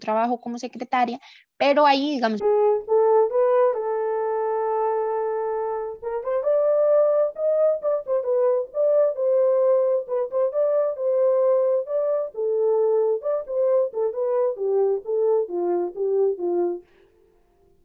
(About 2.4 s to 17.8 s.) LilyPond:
\new Staff \with { instrumentName = "horn" } { \time 4/4 \tempo 4 = 133 gis'4 a'4 b'4 a'4~ | a'1 | ais'8 c''8 d''2 dis''4 | d''8 c''8 b'4 d''4 c''4~ |
c''4 b'8 c''8 d''4 c''4~ | c''4 d''4 a'2 | d''8 c''4 a'8 b'4 g'4 | a'4 f'4 g'4 f'4 | }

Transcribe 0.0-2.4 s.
trabajo como secretaria, pero ahí, digamos,